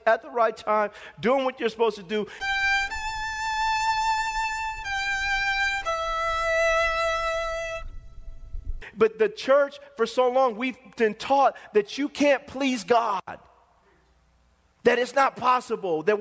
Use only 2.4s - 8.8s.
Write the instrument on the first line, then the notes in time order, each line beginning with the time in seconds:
violin
2.40 G5
2.90 A5
4.84 G5
5.85 E5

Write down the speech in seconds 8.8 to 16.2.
But the church, for so long, we've been taught that you can't please God that it's not possible, that